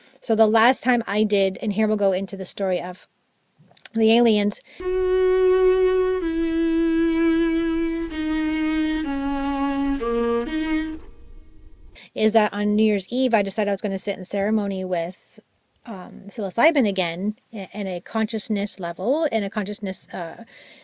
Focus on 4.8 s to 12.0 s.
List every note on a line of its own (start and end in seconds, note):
4.80 6.21 F#4
6.21 8.10 E4
8.10 9.04 D#4
9.04 9.98 C#4
10.00 10.46 A#3
10.46 10.93 D#4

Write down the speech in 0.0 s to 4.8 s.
So the last time I did, and here we'll go into the story of the aliens